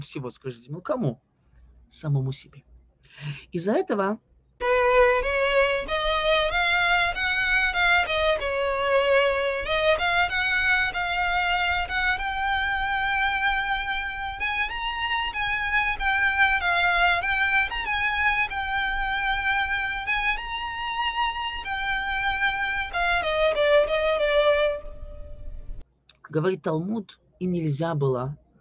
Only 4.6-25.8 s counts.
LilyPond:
\new Staff \with { instrumentName = "violin" } { \time 4/4 \tempo 4 = 95 b'4 cis''4 dis''4 f''4 | fis''4 f''8 dis''8 cis''2 | dis''8 f''8 fis''4 f''4. fis''8 | g''2.~ g''8 gis''8 |
ais''4 gis''4 g''4 f''4 | g''8. ais''16 gis''4 g''2~ | g''8 gis''8 ais''2 g''4~ | g''4 f''8 dis''8 d''8 dis''8 d''4 | }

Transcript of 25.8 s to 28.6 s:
говорит Талмуд, им нельзя было